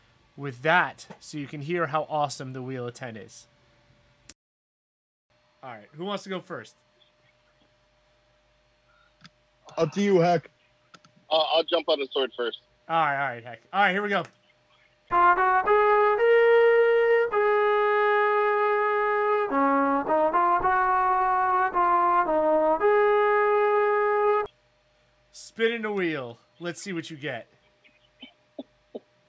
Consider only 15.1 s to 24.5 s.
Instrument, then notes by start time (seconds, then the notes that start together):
trombone
15.11 F4
15.37 F#4
15.66 G#4
16.18 A#4
17.31 G#4
19.50 C#4
20.07 D#4
20.33 F4
20.62 F#4
21.73 F4
22.26 D#4
22.80 G#4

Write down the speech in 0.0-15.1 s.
with that so you can hear how awesome the Wheel of 10 is. All right, who wants to go first? Up to you, Hec. I'll, I'll jump on the sword first. All right, all right, Hec. All right, here we go.